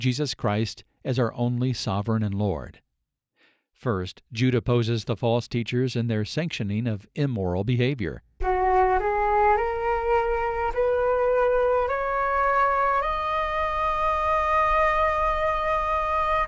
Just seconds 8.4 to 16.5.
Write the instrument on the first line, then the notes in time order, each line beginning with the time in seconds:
flute
8.41 F#4
8.99 G#4
9.56 A#4
10.73 B4
11.88 C#5
13.01 D#5